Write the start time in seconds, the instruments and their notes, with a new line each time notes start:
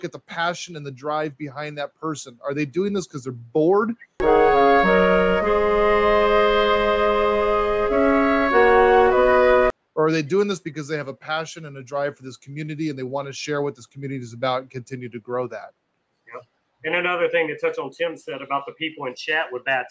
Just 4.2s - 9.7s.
4.20 bassoon D#3, clarinet G#4, oboe C#5, flute F#5
4.52 bassoon C#3, flute F5
4.82 bassoon F#3, clarinet A#4, flute D#5
5.41 bassoon G#3, clarinet G#4, oboe C5
7.88 bassoon C#4, oboe C#5, flute E5
8.50 bassoon A#3, clarinet F#4, flute F#5
9.10 bassoon B3, oboe B4, flute D#5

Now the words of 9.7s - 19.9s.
Or are they doing this because they have a passion and a drive for this community and they want to share what this community is about and continue to grow that? Yep. And another thing to touch on Tim said about the people in chat with bad